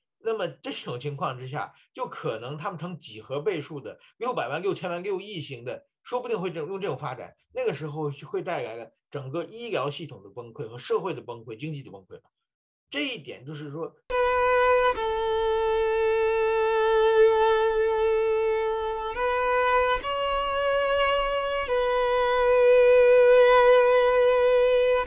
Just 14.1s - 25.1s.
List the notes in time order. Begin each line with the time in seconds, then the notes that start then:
14.10 B4
14.95 A4
19.15 B4
20.03 C#5
21.67 B4